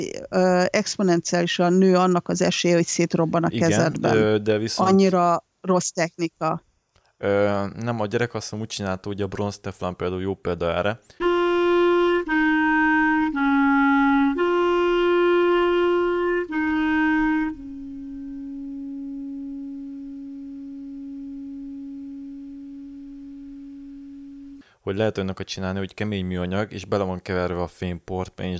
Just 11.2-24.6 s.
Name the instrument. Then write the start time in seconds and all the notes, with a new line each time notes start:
clarinet
11.20 F4
12.26 D#4
13.31 C#4
14.35 F4
16.48 D#4
17.50 C#4